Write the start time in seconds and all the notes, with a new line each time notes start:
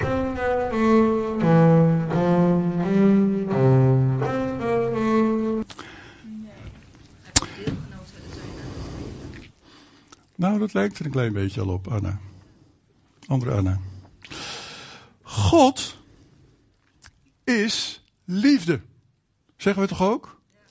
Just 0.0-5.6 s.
0.02 C4
0.36 B3
0.71 A3
1.41 E3
2.13 F3
2.83 G3
3.52 C3
4.25 C4
4.59 A#3
4.94 A3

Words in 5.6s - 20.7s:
Nou, dat lijkt er een klein beetje al op, Anna. Andere Anna. God is liefde. Zeggen we toch ook?